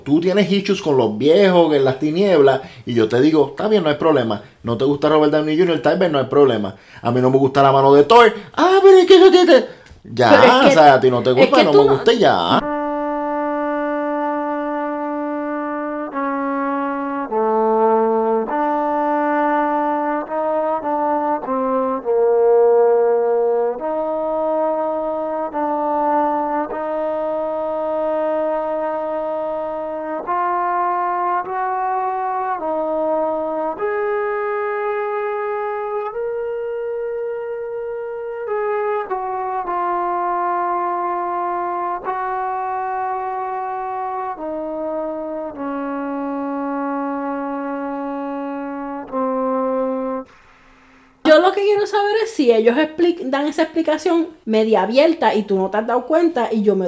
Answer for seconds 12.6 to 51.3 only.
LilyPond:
\new Staff \with { instrumentName = "trombone" } { \time 4/4 \tempo 4 = 51 d'2. cis'4 | a4 d'4. dis'8 d'8 c'8 | ais4. dis'4. d'4 | dis'2. f'4 |
fis'4 dis'4 gis'2 | ais'2 gis'8 fis'8 f'4~ | f'4 fis'2 dis'4 | cis'2. c'4 | }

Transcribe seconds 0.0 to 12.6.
Tú tienes issues con los viejos, en las tinieblas, y yo te digo, está bien, no hay problema. No te gusta Robert Downey Jr., tal vez no hay problema. A mí no me gusta la mano de Thor. Ah, pero es que tiene... Ya, que- o sea, a ti no te es gusta, que no me gusta ya.